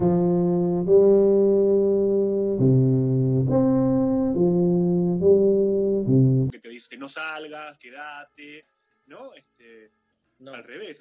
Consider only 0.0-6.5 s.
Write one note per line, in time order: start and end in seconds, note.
0.00 0.85 F3
0.85 2.59 G3
2.59 3.46 C3
3.49 4.34 C4
4.34 5.20 F3
5.20 6.06 G3
6.06 6.50 C3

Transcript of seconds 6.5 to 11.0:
que te dice no salgas, quédate, ¿no? Este, Al revés,